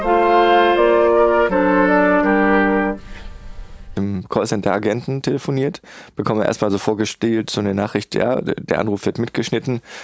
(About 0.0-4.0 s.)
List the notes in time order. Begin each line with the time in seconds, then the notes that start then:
0.00 A3 F4 C5 F5
0.76 A#3 D5
1.16 A#4
1.48 F#3 D4 A4 C5
1.87 D5
2.23 G3 G4 A#4